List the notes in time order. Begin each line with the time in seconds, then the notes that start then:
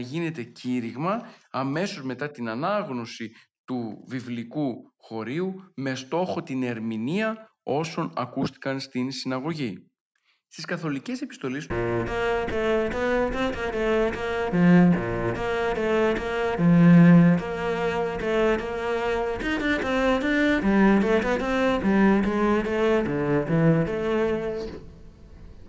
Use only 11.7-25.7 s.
11.70 A#2
12.07 A#3
12.51 A3
12.92 B3
13.33 C4
13.54 A#3
13.73 A3
14.14 A#3
14.52 F3
14.96 A#2
15.35 A#3
15.76 A3
16.17 A#3
16.58 F3
17.38 A#3
18.20 A3
18.59 A#3
19.42 D#4
19.60 D4
19.82 C4
20.21 D4
20.62 G3
21.02 A3
21.22 B3
21.39 C4
21.82 G3
22.24 G#3
22.65 A3
23.06 D3
23.48 E3
23.86 A3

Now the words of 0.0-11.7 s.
γίνεται κήρυγμα αμέσως μετά την ανάγνωση του βιβλικού χωρίου με στόχο την ερμηνεία όσων ακούστηκαν στην συναγωγή. Στις καθολικές επιστολές